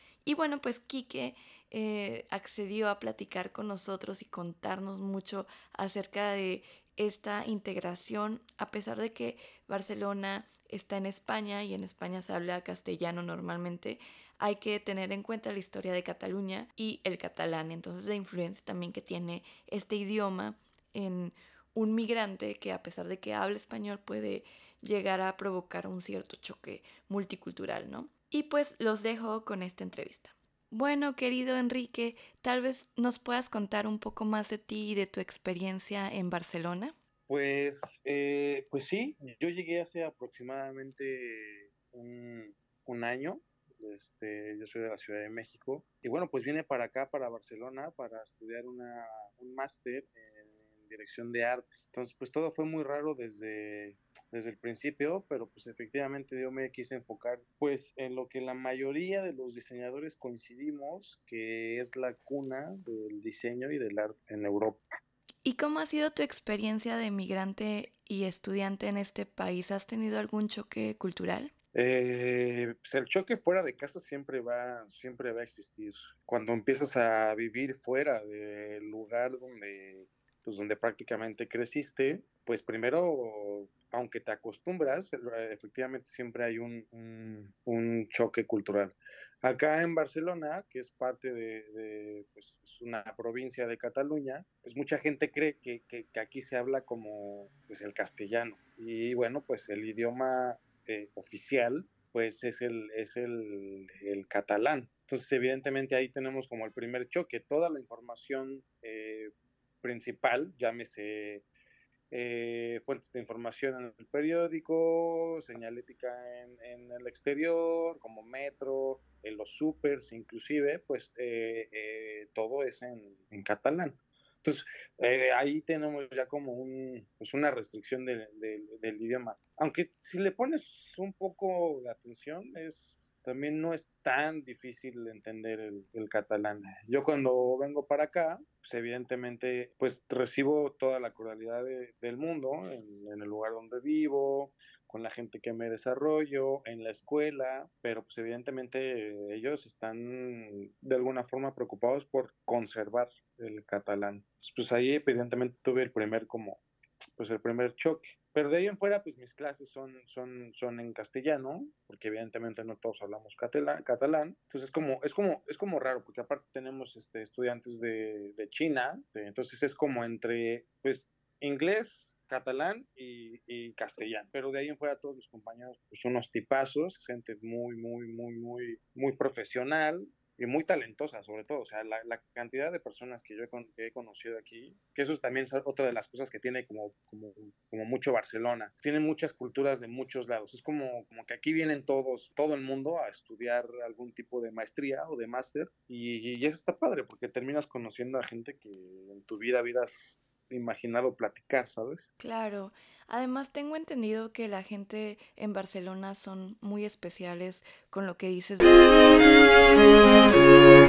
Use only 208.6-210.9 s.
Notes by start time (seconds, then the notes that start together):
208.60 C4 F4 G#4 D#5
208.89 D#4
209.18 C#4 F5
209.45 C#4
209.75 G#3 D#5
210.02 C4
210.30 C#3 F4 C#5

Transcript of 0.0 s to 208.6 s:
Y bueno, pues Quique eh, accedió a platicar con nosotros y contarnos mucho acerca de esta integración, a pesar de que Barcelona está en España y en España se habla castellano normalmente, hay que tener en cuenta la historia de Cataluña y el catalán, entonces la influencia también que tiene este idioma en un migrante que a pesar de que hable español puede llegar a provocar un cierto choque multicultural, ¿no? Y pues los dejo con esta entrevista. Bueno, querido Enrique, tal vez nos puedas contar un poco más de ti y de tu experiencia en Barcelona. Pues, eh, pues sí, yo llegué hace aproximadamente un, año. Este, yo soy de la Ciudad de México y bueno, pues vine para acá, para Barcelona, para estudiar una, un máster en dirección de arte. Entonces, pues todo fue muy raro desde, desde el principio, pero pues efectivamente yo me quise enfocar pues en lo que la mayoría de los diseñadores coincidimos, que es la cuna del diseño y del arte en Europa. ¿Y cómo ha sido tu experiencia de migrante y estudiante en este país? ¿Has tenido algún choque cultural? Eh, pues el choque fuera de casa siempre va, siempre va a existir. Cuando empiezas a vivir fuera del lugar donde pues donde prácticamente creciste, pues primero, aunque te acostumbras, efectivamente siempre hay un, un, choque cultural. Acá en Barcelona, que es parte de, pues, una provincia de Cataluña, pues mucha gente cree que, que, aquí se habla como pues, el castellano. Y bueno, pues el idioma eh, oficial pues es el, es el, el, catalán. Entonces, evidentemente ahí tenemos como el primer choque. Toda la información eh, principal, llámese eh, fuentes de información en el periódico, señalética en, en el exterior, como metro, en los supers inclusive, pues eh, eh, todo es en, en catalán. Entonces, eh, ahí tenemos ya como un, pues una restricción del idioma. Aunque si le pones un poco de atención, es, también no es tan difícil entender el, catalán. Yo cuando vengo para acá, pues evidentemente, pues recibo toda la cordialidad del mundo en el lugar donde vivo, con la gente que me desarrollo, en la escuela, pero pues evidentemente ellos están de alguna forma preocupados por conservar el catalán. Pues, pues ahí evidentemente tuve el primer como pues el primer choque. Pero de ahí en fuera, pues mis clases son, son, son en castellano, porque evidentemente no todos hablamos catalán, catalán. Entonces es como, es como, es como raro, porque aparte tenemos este, estudiantes de, de China, entonces es como entre, pues, inglés, catalán y, castellano. Pero de ahí en fuera todos mis compañeros pues, unos tipazos, gente muy, muy, muy, muy, muy profesional y muy talentosa sobre todo. O sea, la, cantidad de personas que yo he, conocido aquí, que eso también es otra de las cosas que tiene como, como, como mucho Barcelona. Tiene muchas culturas de muchos lados. Es como, como que aquí vienen todos, todo el mundo a estudiar algún tipo de maestría o de máster y, y eso está padre porque terminas conociendo a gente que en tu vida, vidas imaginado platicar, ¿sabes? Claro. Además, tengo entendido que la gente en Barcelona son muy especiales con lo que dices